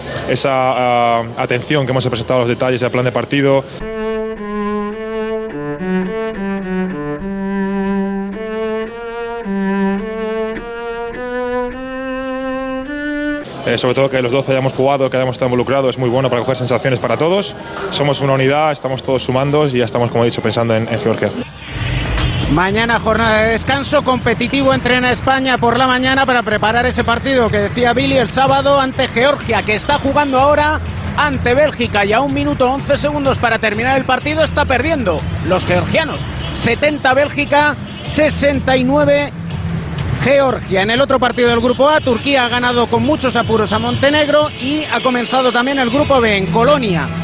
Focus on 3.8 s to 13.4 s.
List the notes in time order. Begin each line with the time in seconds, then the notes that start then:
3.80 A3
4.37 G#3
4.93 A3
5.52 D3
5.79 F#3
6.06 A3
6.36 G3
6.62 F#3
6.91 D3
7.19 G3
8.34 A3
8.87 A#3
9.44 G3
9.99 A3
10.57 A#3
11.15 B3
11.72 C4
12.86 D4